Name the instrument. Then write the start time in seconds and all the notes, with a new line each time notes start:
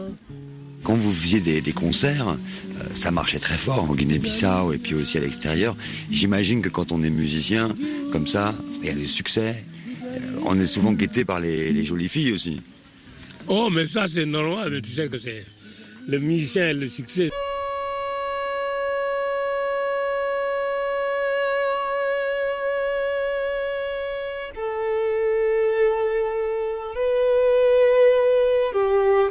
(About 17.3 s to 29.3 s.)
violin
17.30 C#5
24.54 A4
26.95 B4
28.72 G4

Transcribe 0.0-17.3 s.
Quand vous faisiez des, concerts, euh, ça marchait très fort en Guinée-Bissau et puis aussi à l'extérieur. J'imagine que quand on est musicien, comme ça, il y a des succès, on est souvent guetté par les, jolies filles aussi. Oh, mais ça c'est normal, tu sais que c'est le musicien, le succès,